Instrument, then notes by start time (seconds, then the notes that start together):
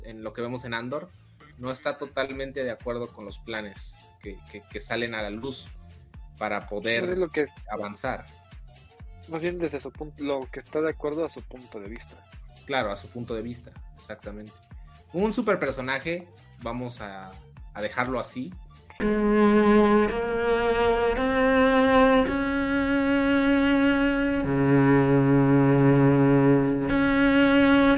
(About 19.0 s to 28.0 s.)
cello
19.00 G#3
20.09 A#3
21.17 C4
22.27 C#4
24.44 C#3
26.89 C#4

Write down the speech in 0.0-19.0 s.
en lo que vemos en Andor, no está totalmente de acuerdo con los planes que, que- que salen a la luz para poder lo que avanzar. más bien desde su punto, lo que está de acuerdo a su punto de vista. Claro, a su punto de vista, exactamente. Un super personaje, vamos a, a dejarlo así.